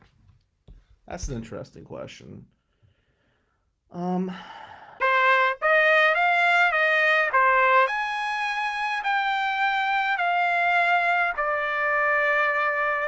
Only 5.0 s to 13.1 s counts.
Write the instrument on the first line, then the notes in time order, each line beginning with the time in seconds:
trumpet
5.00 C5
5.61 D#5
6.15 F5
6.72 D#5
7.32 C5
7.87 G#5
9.03 G5
10.17 F5
11.36 D5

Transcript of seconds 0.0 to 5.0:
that's an interesting question. Um,